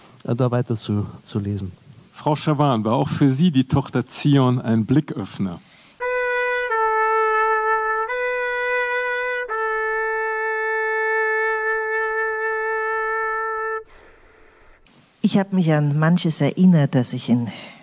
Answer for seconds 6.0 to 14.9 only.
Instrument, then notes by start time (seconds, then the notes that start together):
trumpet
6.00 B4
6.69 A4
8.08 B4
9.48 A4